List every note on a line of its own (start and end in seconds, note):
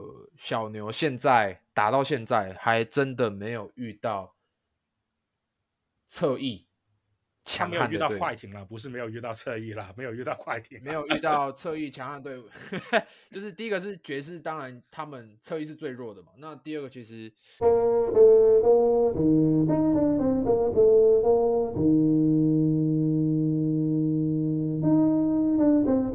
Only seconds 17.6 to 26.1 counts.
17.61 18.12 A#3
18.13 18.63 A3
18.63 19.14 A#3
19.15 19.67 D#3
19.69 19.94 D#4
19.94 20.19 D4
20.19 20.44 C4
20.45 20.71 A#3
20.75 21.23 A3
21.23 21.74 A#3
21.75 24.82 D#3
24.82 25.58 D#4
25.58 25.84 D4
25.86 26.12 C4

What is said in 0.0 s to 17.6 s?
小牛现在打到现在，还真的没有遇到侧翼强悍的队伍，没有遇到快艇了，不是没有遇到侧翼了，没有遇到快艇，没有遇到侧翼强悍队伍，就是第一个是爵士，当然他们侧翼是最弱的嘛，那第二个其实。